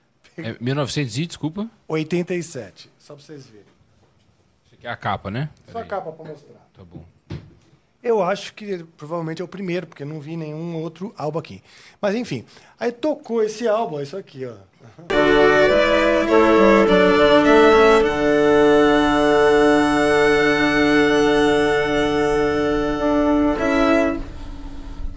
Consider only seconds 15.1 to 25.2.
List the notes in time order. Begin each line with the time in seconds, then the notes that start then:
15.10 D3 F#4 A4 D5
15.65 G#3 E4 B4
16.27 A3 A4 C#5
16.57 G3
16.86 F#3 D4 D5
17.16 D3
17.44 A3 E5
17.72 C#4
18.01 D3 D4 F#5
22.98 D4
23.57 C#4 E4 E5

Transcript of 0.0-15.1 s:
É 1900 e, desculpa? 87, só para vocês verem. Isso aqui é a capa, né? Só a capa para mostrar. Tá bom. Eu acho que provavelmente é o primeiro, porque não vi nenhum outro álbum aqui. Mas enfim, aí tocou esse álbum, isso aqui, ó.